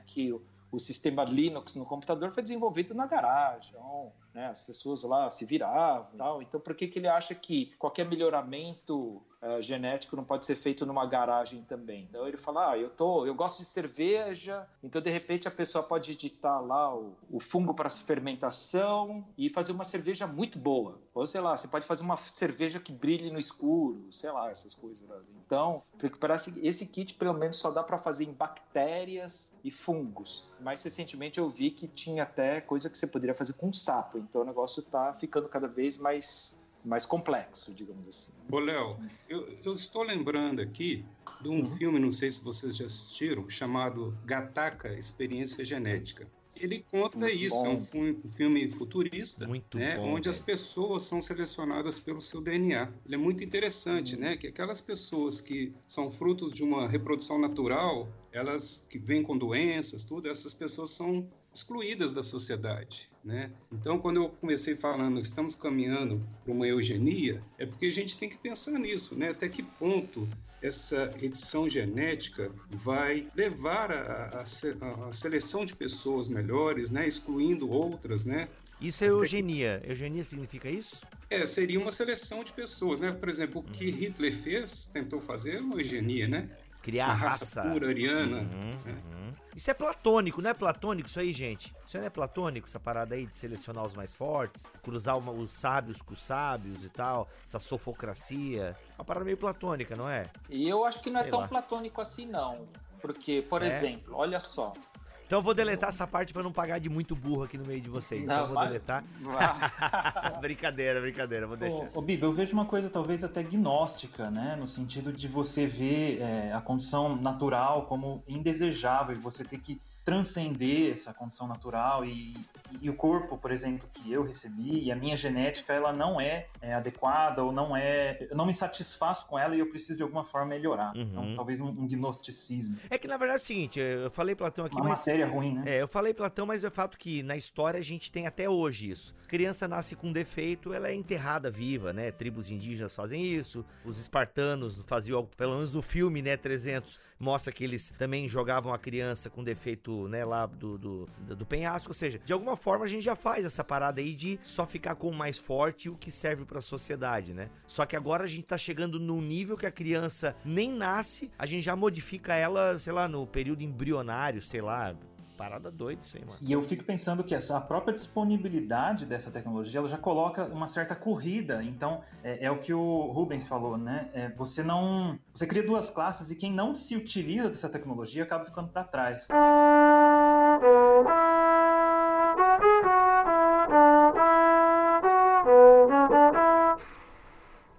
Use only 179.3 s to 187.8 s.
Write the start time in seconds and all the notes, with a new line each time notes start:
179.30 D4
180.60 B3
181.07 E4
182.37 F#4
182.61 G#4
182.83 F#4
183.25 E4
183.69 D4
184.16 E4
185.02 F#4
185.44 B3
185.88 C#4
186.11 D4
186.33 E4